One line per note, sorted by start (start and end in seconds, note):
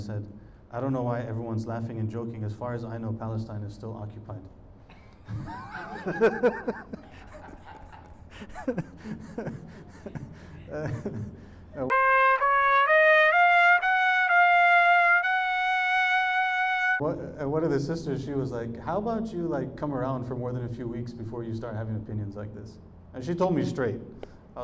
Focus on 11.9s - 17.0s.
11.90 12.37 C5
12.39 12.86 C#5
12.86 13.32 D#5
13.32 13.79 F5
13.81 14.28 F#5
14.28 15.22 F5
15.22 16.99 F#5